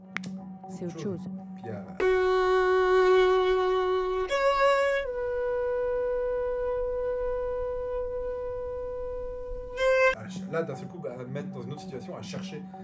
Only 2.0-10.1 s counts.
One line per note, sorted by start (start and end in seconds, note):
2.00 4.28 F#4
4.29 5.04 C#5
5.04 9.77 B4
9.77 10.14 C5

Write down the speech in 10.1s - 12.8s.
là, d'un seul coup, bah, à mettre dans une autre situation, à chercher